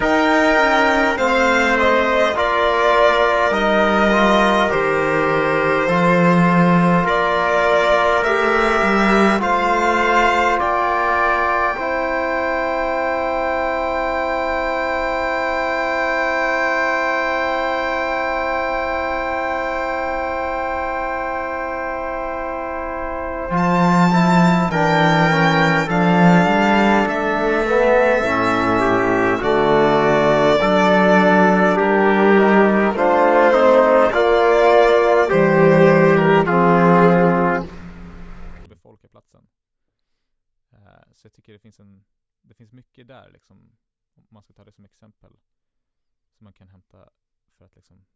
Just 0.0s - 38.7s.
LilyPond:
<<
  \new Staff \with { instrumentName = "violin" } { \time 4/4 \tempo 4 = 51 g''4 f''8 dis''8 d''4 dis''4 | c''2 d''4 e''4 | f''4 g''2.~ | g''1~ |
g''1 | a''4 g''4 f''4 e''4~ | e''4 d''2 ais'4 | c''4 d''4 c''8. ais'16 gis'4 | }
  \new Staff \with { instrumentName = "trumpet" } { \time 4/4 ais'4 c''4 ais'2~ | ais'4 a'4 ais'2 | c''4 d''4 c''2~ | c''1~ |
c''1~ | c''4 ais'4 a'2~ | a'8 g'8 fis'4 a'4 g'4 | f'8 dis'8 f'4 g'4 f'4 | }
  \new Staff \with { instrumentName = "trombone" } { \time 4/4 dis'4 c'4 f'4 dis'8 f'8 | g'4 f'2 g'4 | f'2 e'2~ | e'1~ |
e'1 | f'8 e'8 d'8 cis'8 d'4. b8 | cis'4 a4 d'4. dis'8 | d'8 c'8 ais4 g4 c'4 | }
  \new Staff \with { instrumentName = "cello" } { \time 4/4 dis'8 cis'8 a4 ais4 g4 | dis4 f4 ais4 a8 g8 | a4 ais4 c'2~ | c'1~ |
c'1 | f4 e4 f8 g8 a4 | a,4 d4 fis4 g4 | a4 ais4 e4 f4 | }
>>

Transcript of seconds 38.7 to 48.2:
Mm. befolkar platsen Eh, Så jag tycker det finns en Det finns mycket där liksom Om man ska ta det som exempel Som man kan hämta för att liksom